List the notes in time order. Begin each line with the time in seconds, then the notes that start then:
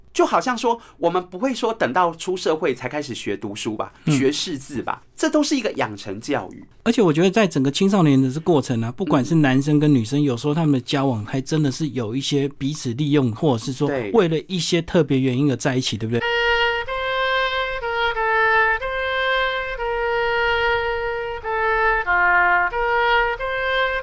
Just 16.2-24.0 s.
16.20 A#4
16.87 C5
17.81 A#4
18.14 A4
18.80 C5
19.78 A#4
21.43 A4
22.05 F4
22.71 A#4
23.39 C5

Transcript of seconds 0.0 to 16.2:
就好像说，我们不会说等到出社会才开始学读书吧，学识字吧，这都是一个养成教育。而且我觉得，在整个青少年的这过程呢，不管是男生跟女生，有时候他们的交往还真的是有一些彼此利用，或者是说为了一些特别原因而在一起，对不对？